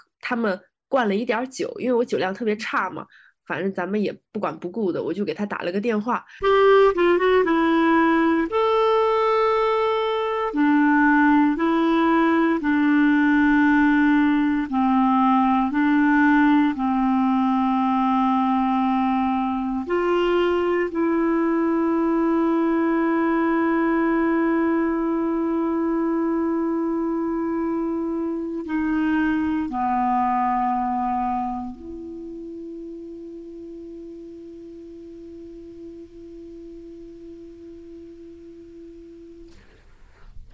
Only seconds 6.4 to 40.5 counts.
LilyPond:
\new Staff \with { instrumentName = "clarinet" } { \time 4/4 \tempo 4 = 58 g'8 f'16 fis'16 e'4 a'2 | d'4 e'4 d'2 | c'4 d'4 c'2~ | c'4 f'4 e'2~ |
e'1~ | e'4. dis'4 b4.~ | b8 e'2.~ e'8~ | e'1 | }